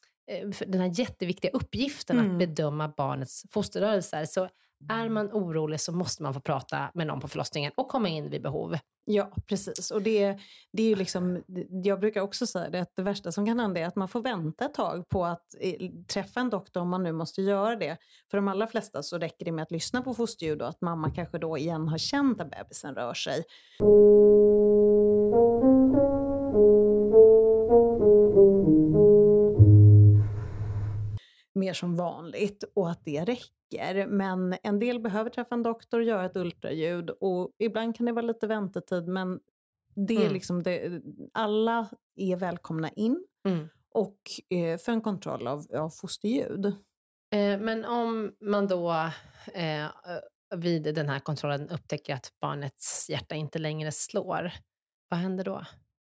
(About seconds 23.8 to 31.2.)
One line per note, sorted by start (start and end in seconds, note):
23.80 25.32 G#3
25.32 25.61 A#3
25.61 25.91 C4
25.93 26.52 C#4
26.52 27.11 G#3
27.11 27.68 A3
27.68 27.99 A#3
28.00 28.30 G#3
28.34 28.62 G3
28.62 28.92 D#3
28.92 29.53 G#3
29.57 30.18 G#2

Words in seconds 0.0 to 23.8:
eh, den här jätteviktiga uppgiften Mm. att bedöma barnets fosterrörelser. Så är man orolig så måste man få prata med någon på förlossningen och komma in vid behov. Ja, precis. Och det, det är ju liksom, jag brukar också säga det, att det värsta som kan hända är att man får vänta ett tag på att eh, träffa en doktor om man nu måste göra det. För de allra flesta så räcker det med att lyssna på fosterljud och att mamma kanske då igen har känt att bebisen rör sig